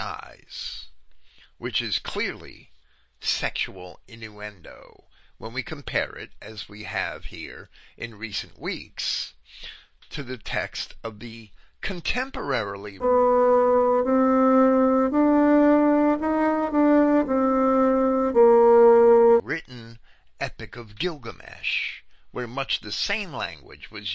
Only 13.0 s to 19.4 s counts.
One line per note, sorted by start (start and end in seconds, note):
13.00 14.04 B3
14.04 15.10 C4
15.10 16.18 D4
16.20 16.71 D#4
16.71 17.25 D4
17.27 18.33 C4
18.33 19.40 A#3